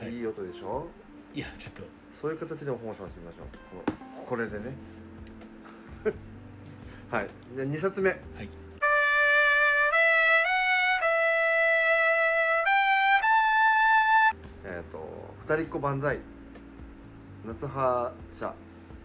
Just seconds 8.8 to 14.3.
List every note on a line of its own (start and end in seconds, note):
8.81 9.91 D5
9.91 10.44 E5
10.44 10.99 F#5
11.01 12.65 E5
12.65 13.20 G5
13.22 14.32 A5